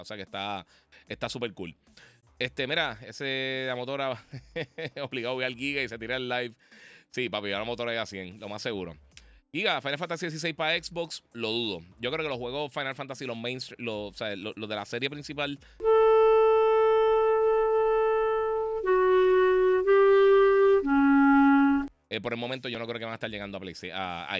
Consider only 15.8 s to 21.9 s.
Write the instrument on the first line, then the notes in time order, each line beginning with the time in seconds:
clarinet
15.80 A4
18.83 F#4
19.84 G4
20.82 C#4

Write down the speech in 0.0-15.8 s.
O sea que está súper cool. Este, mira, ese la motora obligado a al giga y se tira el live. Sí, papi, la motora es a 100, lo más seguro. Giga, Final Fantasy XVI para Xbox, lo dudo. Yo creo que los juegos Final Fantasy, los mainstream, los, de la serie principal,